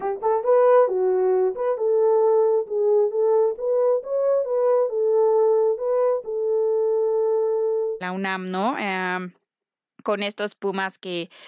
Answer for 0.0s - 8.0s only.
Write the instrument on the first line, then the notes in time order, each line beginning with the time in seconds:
horn
0.00 G4
0.22 A4
0.44 B4
0.88 F#4
1.55 B4
1.77 A4
2.66 G#4
3.10 A4
3.58 B4
4.03 C#5
4.44 B4
4.89 A4
5.78 B4
6.24 A4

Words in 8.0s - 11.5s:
la UNAM, ¿no? Con estos Pumas que